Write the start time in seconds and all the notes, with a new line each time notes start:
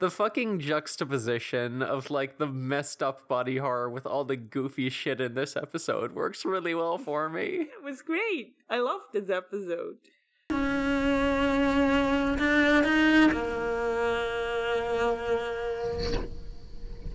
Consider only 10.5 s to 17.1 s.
10.50 C#4
12.38 D4
12.84 D#4
13.31 A#3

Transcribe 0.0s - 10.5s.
the fucking juxtaposition of like the messed up body horror with all the goofy shit in this episode works really well for me. it was great. I loved this episode.